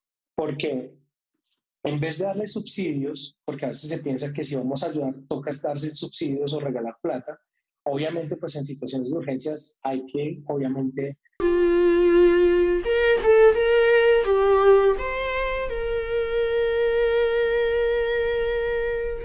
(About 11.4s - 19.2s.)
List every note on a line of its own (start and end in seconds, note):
11.40 12.83 F4
12.84 13.20 A#4
13.23 13.55 A4
13.55 14.24 A#4
14.24 14.96 G4
14.98 15.69 C5
15.69 19.24 A#4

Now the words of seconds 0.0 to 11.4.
porque en vez de darle subsidios, porque a veces se piensa que si vamos a ayudar toca darse subsidios o regalar plata, obviamente pues en situaciones de urgencias hay que obviamente